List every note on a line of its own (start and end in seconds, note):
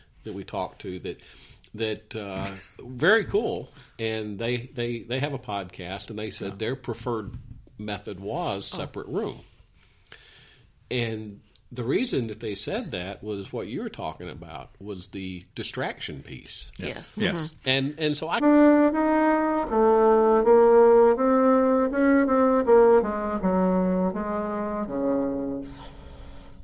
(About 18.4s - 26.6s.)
18.40 18.92 D4
18.92 19.66 D#4
19.70 20.43 A3
20.43 21.16 A#3
21.16 21.89 C4
21.91 22.27 C#4
22.27 22.64 C4
22.66 23.02 A#3
23.02 23.39 G#3
23.42 24.13 F#3
24.13 24.86 G#3
24.86 25.60 C#3